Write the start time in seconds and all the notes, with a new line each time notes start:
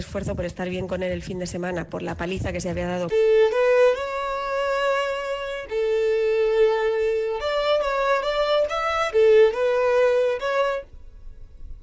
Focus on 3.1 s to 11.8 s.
3.10 A4
3.52 B4
3.95 C#5
5.69 A4
7.40 D5
7.81 C#5
8.22 D5
8.69 E5
9.12 A4
9.53 B4
10.40 C#5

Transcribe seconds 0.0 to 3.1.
esfuerzo por estar bien con él el fin de semana, por la paliza que se había dado